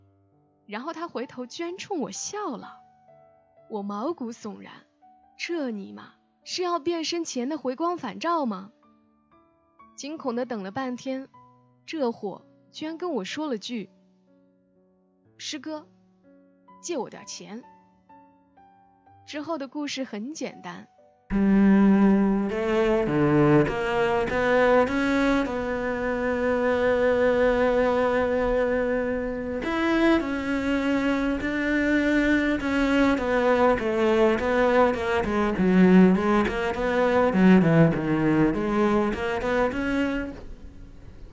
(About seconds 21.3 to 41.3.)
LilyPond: \new Staff \with { instrumentName = "cello" } { \time 4/4 \tempo 4 = 101 g2 a4 d4 | ais4 b4 cis'4 b4~ | b1~ | b2 e'4 cis'4~ |
cis'4 d'2 cis'4 | b4 a4 b4 ais8 gis8 | fis4 gis8 ais8 b4 fis8 e8 | dis4 gis4 ais8 b8 cis'4 | }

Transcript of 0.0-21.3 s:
然后他回头居然冲我笑了，我毛骨悚然。这尼玛是要变身前的回光返照吗？惊恐的等了半天，这货居然跟我说了句：“师哥，借我点钱。”之后的故事很简单，